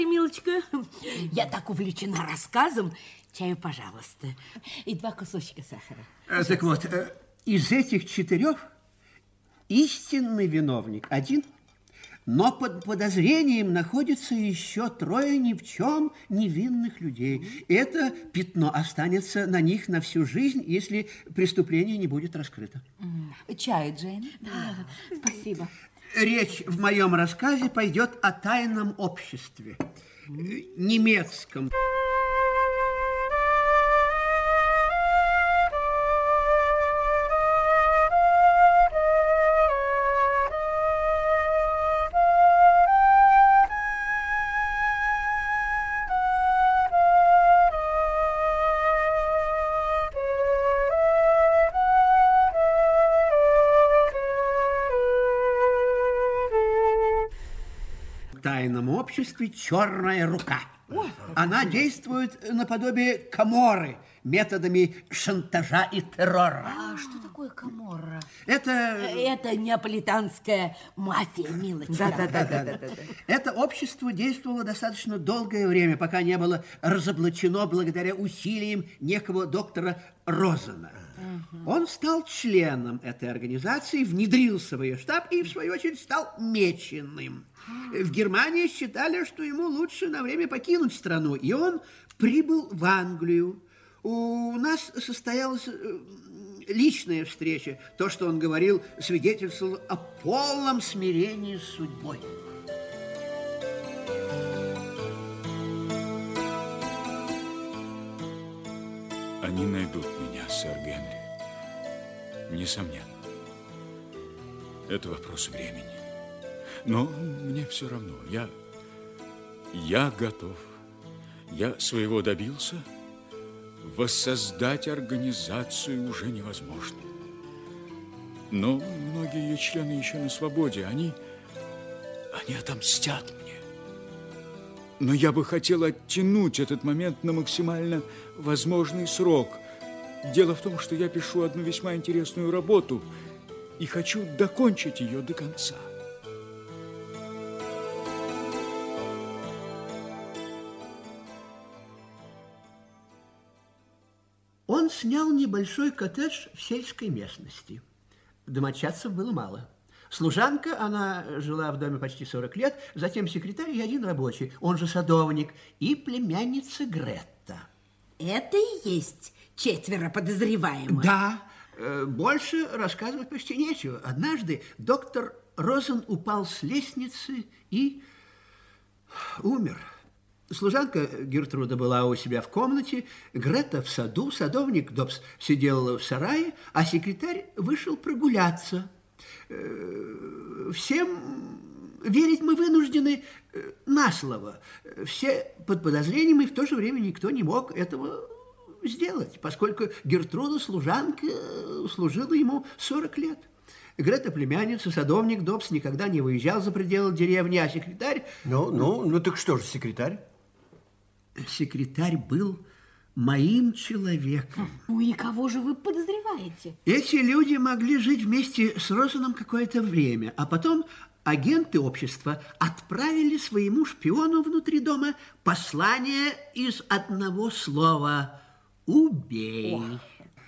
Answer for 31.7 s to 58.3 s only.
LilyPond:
\new Staff \with { instrumentName = "flute" } { \time 4/4 \tempo 4 = 75 c''2 d''4 dis''4 | f''4 d''2 dis''4 | f''4 dis''4 cis''4 dis''4~ | dis''4 f''4 g''4 gis''4~ |
gis''2 fis''4 f''4 | dis''2. cis''4 | e''4 fis''4 e''4 d''4 | cis''4 b'2 a'4 | }